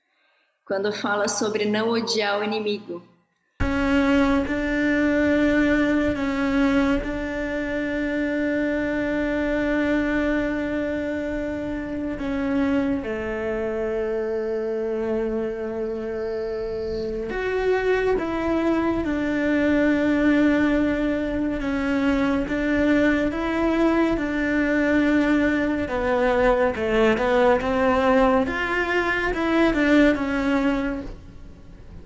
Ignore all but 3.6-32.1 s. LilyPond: \new Staff \with { instrumentName = "cello" } { \time 4/4 \tempo 4 = 70 cis'4 d'2 cis'4 | d'1~ | d'2 cis'4 a4~ | a1 |
fis'4 e'4 d'2~ | d'4 cis'4 d'4 e'4 | d'2 b4 a8 b8 | c'4 f'4 e'8 d'8 cis'4 | }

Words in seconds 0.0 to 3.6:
Quando fala sobre não odiar o inimigo.